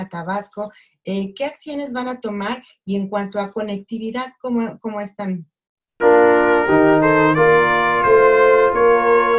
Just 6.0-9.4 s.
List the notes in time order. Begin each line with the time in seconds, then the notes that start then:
6.00 A#3 D4 F4 A#4
6.65 D#3 D#4 G4
7.00 A4 C5
7.34 A#3 F4 A#4 D5
8.02 A3 C5
8.73 A#3 A#4 C#5